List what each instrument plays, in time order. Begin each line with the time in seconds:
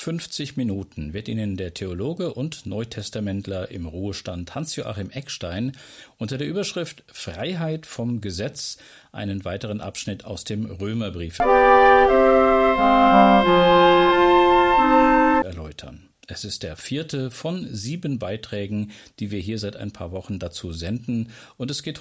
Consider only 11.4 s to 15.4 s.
11.40 bassoon B3, clarinet G4, oboe D5
11.46 flute G5
12.08 bassoon C4, oboe C5, flute E5
12.76 bassoon G#3, clarinet C4, flute F5
13.10 bassoon G3
13.42 bassoon F3, clarinet F4, flute G#5
14.10 bassoon F4, flute A5
14.76 bassoon C4, clarinet D#4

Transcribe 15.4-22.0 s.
erläutern. Es ist der vierte von sieben Beiträgen, die wir hier seit ein paar Wochen dazu senden, und es geht